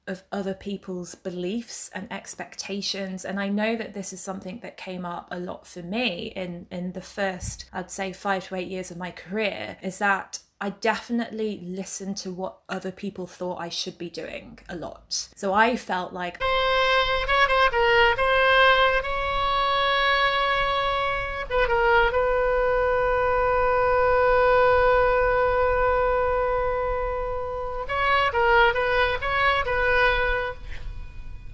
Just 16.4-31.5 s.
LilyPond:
\new Staff \with { instrumentName = "oboe" } { \time 4/4 \tempo 4 = 136 c''2 cis''8 c''8 ais'4 | c''2 cis''2~ | cis''2.~ cis''8 b'8 | ais'4 b'2.~ |
b'1~ | b'1~ | b'2 cis''4 ais'4 | b'4 cis''4 b'2 | }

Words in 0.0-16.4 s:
of other people's beliefs and expectations and i know that this is something that came up a lot for me in in the first i'd say 5 to 8 years of my career is that I definitely listened to what other people thought I should be doing a lot. So I felt like